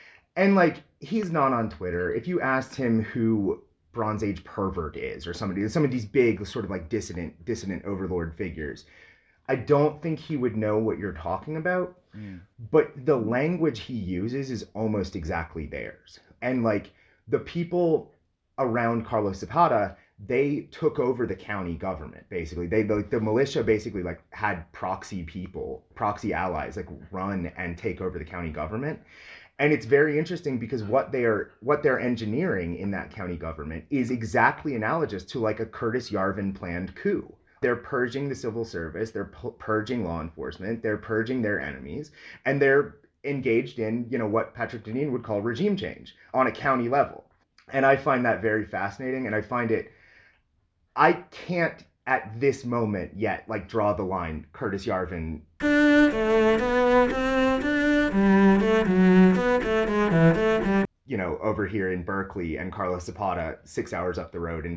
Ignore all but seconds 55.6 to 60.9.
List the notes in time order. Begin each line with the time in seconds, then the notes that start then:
55.61 D4
56.11 A3
56.59 B3
57.10 C4
57.61 D4
58.12 G3
58.60 A3
58.86 F#3
59.35 B3
59.63 A3
59.87 G#3
60.11 E3
60.35 A3
60.64 G3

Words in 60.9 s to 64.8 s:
you know, over here in Berkeley and Carlos Zapata six hours up the road in